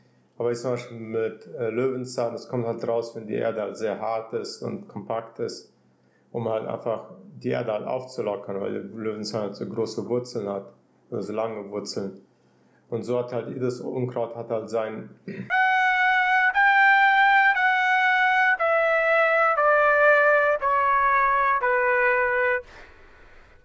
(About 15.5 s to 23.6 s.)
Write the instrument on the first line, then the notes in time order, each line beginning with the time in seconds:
trumpet
15.50 F#5
16.53 G5
17.54 F#5
18.58 E5
19.56 D5
20.60 C#5
21.61 B4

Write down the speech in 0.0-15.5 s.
Aber ich zum Beispiel mit äh, Löwenzahn, das kommt halt raus, wenn die Erde halt sehr hart ist und kompakt ist, um halt einfach die Erde halt aufzulockern, weil Löwenzahn halt so große Wurzeln hat also lange Wurzeln. Und so hat halt jedes Unkraut hat halt seinen,